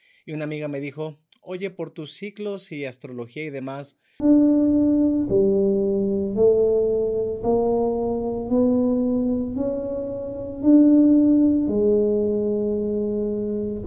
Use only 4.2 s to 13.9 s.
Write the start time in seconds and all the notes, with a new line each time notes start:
4.20 D4
5.29 G3
6.35 A3
7.43 A#3
8.49 B3
9.55 C#4
10.62 D4
11.67 G#3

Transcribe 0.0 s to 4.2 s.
y una amiga me dijo, oye, por tus ciclos y astrología y demás,